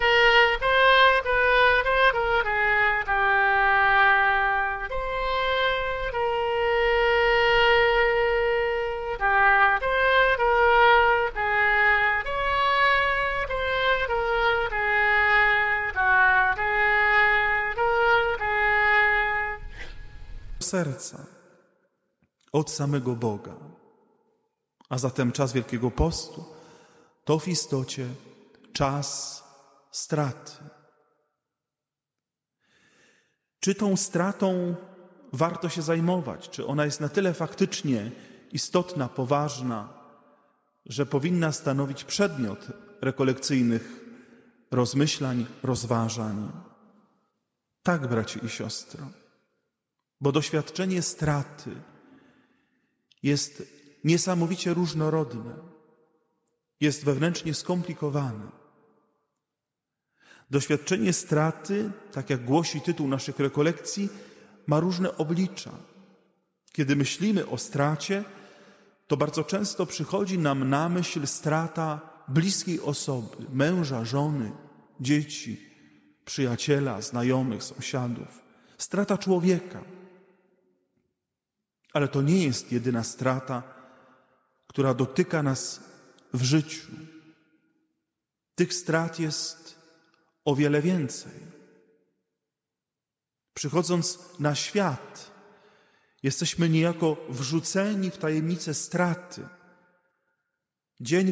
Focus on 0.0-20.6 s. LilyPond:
\new Staff \with { instrumentName = "oboe" } { \time 4/4 \tempo 4 = 98 ais'4 c''4 b'4 c''8 ais'8 | gis'4 g'2. | c''2 ais'2~ | ais'2. g'4 |
c''4 ais'4. gis'4. | cis''2 c''4 ais'4 | gis'2 fis'4 gis'4~ | gis'4 ais'4 gis'2 | }